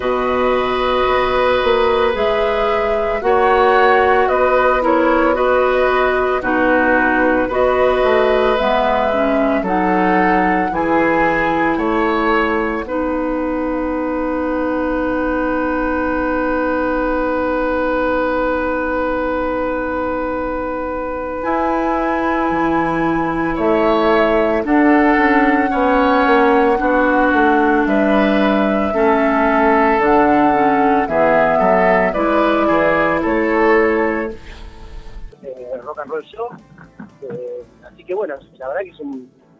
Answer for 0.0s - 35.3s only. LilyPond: <<
  \new Staff \with { instrumentName = "flute" } { \time 4/4 \tempo 4 = 56 dis''2 e''4 fis''4 | dis''8 cis''8 dis''4 b'4 dis''4 | e''4 fis''4 gis''4 fis''4~ | fis''1~ |
fis''1 | gis''2 e''4 fis''4~ | fis''2 e''2 | fis''4 e''4 d''4 cis''4 | }
  \new Staff \with { instrumentName = "oboe" } { \time 4/4 b'2. cis''4 | b'8 ais'8 b'4 fis'4 b'4~ | b'4 a'4 gis'4 cis''4 | b'1~ |
b'1~ | b'2 cis''4 a'4 | cis''4 fis'4 b'4 a'4~ | a'4 gis'8 a'8 b'8 gis'8 a'4 | }
  \new Staff \with { instrumentName = "clarinet" } { \time 4/4 fis'2 gis'4 fis'4~ | fis'8 e'8 fis'4 dis'4 fis'4 | b8 cis'8 dis'4 e'2 | dis'1~ |
dis'1 | e'2. d'4 | cis'4 d'2 cis'4 | d'8 cis'8 b4 e'2 | }
  \new Staff \with { instrumentName = "bassoon" } { \time 4/4 b,4 b8 ais8 gis4 ais4 | b2 b,4 b8 a8 | gis4 fis4 e4 a4 | b1~ |
b1 | e'4 e4 a4 d'8 cis'8 | b8 ais8 b8 a8 g4 a4 | d4 e8 fis8 gis8 e8 a4 | }
>>